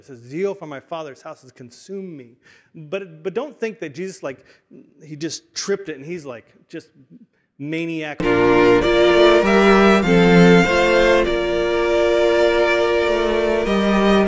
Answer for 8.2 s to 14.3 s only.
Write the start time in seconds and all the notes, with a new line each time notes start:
8.20 A#2 D4 F4 A#4
8.81 A#3 F4 A#4 D5
9.13 A3
9.42 G3 G4 E5
10.02 F3 C4 A4 F5
10.64 A3 F4 C5
11.24 A#3 A#4 D5
13.06 A3
13.65 G3 G4 D#5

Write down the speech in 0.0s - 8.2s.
says, "Zeal for my Father's house has consumed me." But but don't think that Jesus like he just tripped it and he's like just maniac